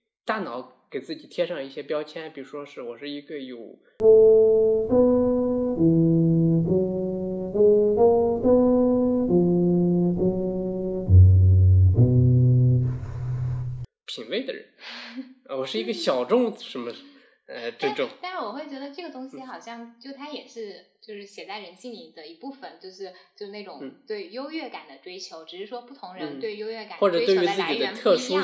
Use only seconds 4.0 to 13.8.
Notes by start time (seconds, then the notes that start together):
4.00 A3
4.89 B3
5.76 E3
6.68 F#3
7.53 G#3
7.97 A#3
8.43 B3
9.28 F3
10.19 F#3
11.07 F#2
11.96 B2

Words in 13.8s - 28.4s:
品位的人，呃我是一个小众什么，呃，这种。但是我会觉得这个东西好像就它也是就是写在人性里的一部分，就是就是那种嗯对优越感的追求，只是说不同人嗯对优越感或者追求对于自己来源不特殊一样。